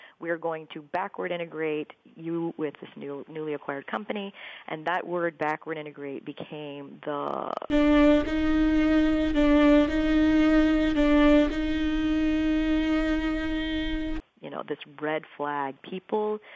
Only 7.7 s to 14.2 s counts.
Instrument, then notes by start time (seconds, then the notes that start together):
viola
7.70 D4
8.26 D#4
9.34 D4
9.88 D#4
10.95 D4
11.50 D#4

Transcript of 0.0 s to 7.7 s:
We are going to backward integrate you with this new, newly acquired company, and that word backward integrate became the